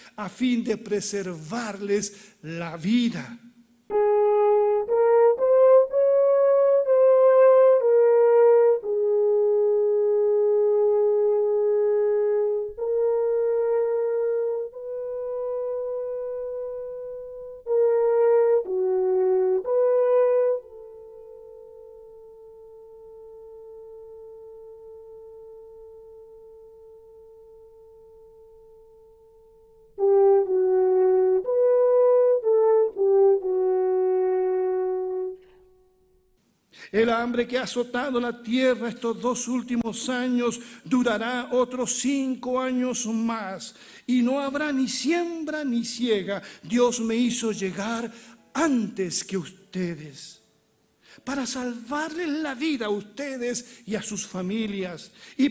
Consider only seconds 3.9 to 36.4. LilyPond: \new Staff \with { instrumentName = "horn" } { \time 4/4 \tempo 4 = 61 gis'4 ais'8 c''8 cis''4 c''4 | ais'4 gis'2.~ | gis'4 ais'2 b'4~ | b'2 ais'4 fis'4 |
b'4 a'2.~ | a'1~ | a'2~ a'8 g'8 fis'4 | b'4 a'8 g'8 fis'2 | }